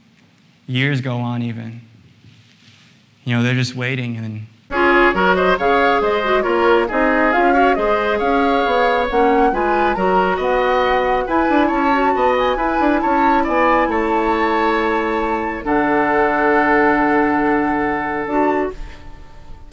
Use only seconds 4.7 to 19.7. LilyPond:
<<
  \new Staff \with { instrumentName = "flute" } { \time 4/4 \tempo 4 = 137 cis''4. dis''8 f''4 dis''4 | cis''4 dis''4 f''4 dis''4 | f''2 fis''4 gis''4 | ais''4 fis''2 gis''4 |
a''4. gis''4. a''4 | gis''4 a''2.~ | a''4 fis''2.~ | fis''2. a''4 | }
  \new Staff \with { instrumentName = "oboe" } { \time 4/4 gis'4 ais'8 c''8 cis''4 c''4 | ais'4 gis'4. cis''8 c''4 | cis''2. b'4 | ais'4 dis''2 b'4 |
cis''4 dis''4 b'4 cis''4 | d''4 cis''2.~ | cis''4 a'2.~ | a'1 | }
  \new Staff \with { instrumentName = "clarinet" } { \time 4/4 f'4 fis'4 gis'4. fis'8 | f'4 dis'4 f'8 fis'8 gis'4~ | gis'2 cis'4 f'4 | fis'2. e'4~ |
e'8 fis'4. e'2~ | e'1~ | e'4 d'2.~ | d'2. fis'4 | }
  \new Staff \with { instrumentName = "bassoon" } { \time 4/4 cis'4 fis4 cis4 gis4 | ais4 c'4 cis'4 gis4 | cis'4 b4 ais4 gis4 | fis4 b2 e'8 d'8 |
cis'4 b4 e'8 d'8 cis'4 | b4 a2.~ | a4 d2.~ | d2. d'4 | }
>>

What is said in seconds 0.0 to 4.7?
Years go on, even. You know, they're just waiting and